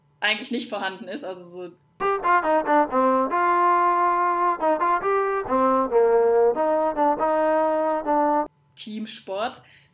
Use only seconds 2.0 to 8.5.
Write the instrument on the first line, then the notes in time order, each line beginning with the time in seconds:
trombone
2.00 G4
2.23 F4
2.43 D#4
2.66 D4
2.90 C4
3.30 F4
4.60 D#4
4.79 F4
5.01 G4
5.47 C4
5.90 A#3
6.54 D#4
6.95 D4
7.19 D#4
8.04 D4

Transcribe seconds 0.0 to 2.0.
eigentlich nicht vorhanden ist. Also so